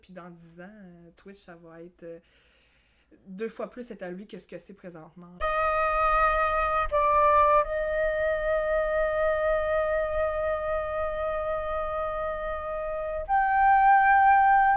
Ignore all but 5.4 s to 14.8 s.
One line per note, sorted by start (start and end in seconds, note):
5.40 6.88 D#5
6.91 7.63 D5
7.63 13.26 D#5
13.27 14.76 G5